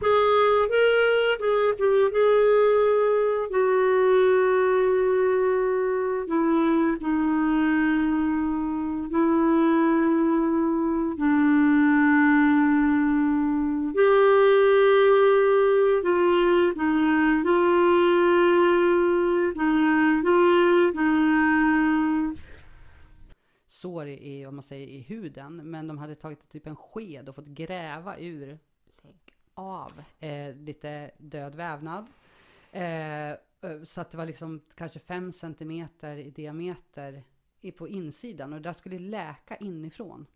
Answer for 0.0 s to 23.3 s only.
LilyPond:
\new Staff \with { instrumentName = "clarinet" } { \time 4/4 \tempo 4 = 86 gis'4 ais'4 gis'8 g'8 gis'4~ | gis'4 fis'2.~ | fis'4 e'4 dis'2~ | dis'4 e'2. |
d'1 | g'2. f'4 | dis'4 f'2. | dis'4 f'4 dis'2 | }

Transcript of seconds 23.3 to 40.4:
sår i, om man säger, i huden, men de hade tagit typ en sked och fått gräva ur Lägg av. eh, lite död vävnad. Eh, eh, så att det var liksom kanske fem centimeter i diameter på insidan och det där skulle läka inifrån.